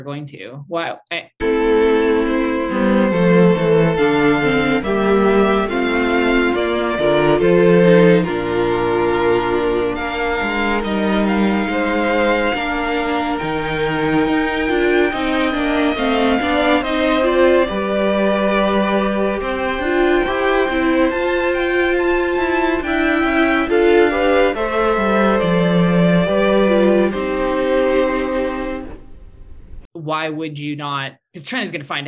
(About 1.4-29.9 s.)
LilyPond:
<<
  \new Staff \with { instrumentName = "violin" } { \time 4/4 \tempo 4 = 70 a'4 c''2 f''4 | e''4 f''4 d''4 c''4 | ais'2 f''4 dis''8 f''8~ | f''2 g''2~ |
g''4 f''4 dis''8 d''4.~ | d''4 g''2 a''8 g''8 | a''4 g''4 f''4 e''4 | d''2 c''2 | }
  \new Staff \with { instrumentName = "violin" } { \time 4/4 e'2 a'2 | g'4 f'4. ais'8 a'4 | f'2 ais'2 | c''4 ais'2. |
dis''4. d''8 c''4 b'4~ | b'4 c''2.~ | c''4 e''4 a'8 b'8 c''4~ | c''4 b'4 g'2 | }
  \new Staff \with { instrumentName = "viola" } { \time 4/4 c'4. b8 a4 d'8 c'8 | ais4 c'4 ais8 f'4 dis'8 | d'2. dis'4~ | dis'4 d'4 dis'4. f'8 |
dis'8 d'8 c'8 d'8 dis'8 f'8 g'4~ | g'4. f'8 g'8 e'8 f'4~ | f'4 e'4 f'8 g'8 a'4~ | a'4 g'8 f'8 dis'2 | }
  \new Staff \with { instrumentName = "cello" } { \time 4/4 a4. g8 f8 e8 d4 | g4 a4 ais8 d8 f4 | ais,2 ais8 gis8 g4 | gis4 ais4 dis4 dis'8 d'8 |
c'8 ais8 a8 b8 c'4 g4~ | g4 c'8 d'8 e'8 c'8 f'4~ | f'8 e'8 d'8 cis'8 d'4 a8 g8 | f4 g4 c'2 | }
>>